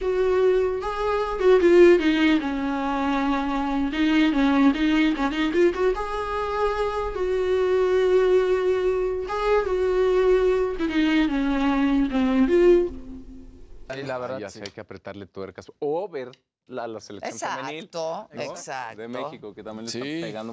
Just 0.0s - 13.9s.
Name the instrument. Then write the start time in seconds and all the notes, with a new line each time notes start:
viola
0.01 F#4
0.81 G#4
1.39 F#4
1.60 F4
1.99 D#4
2.40 C#4
3.92 D#4
4.32 C#4
4.74 D#4
5.16 C#4
5.31 D#4
5.53 F4
5.73 F#4
5.95 G#4
7.14 F#4
9.28 G#4
9.65 F#4
10.79 E4
10.88 D#4
11.28 C#4
12.10 C4
12.47 F4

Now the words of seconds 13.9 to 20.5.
Sí, la verdad. Ya sí. sé, hay que apretarle tuercas. O ver la, la selección femenil. Exacto, ¿no? exacto. De México, que también le Sí. está pegando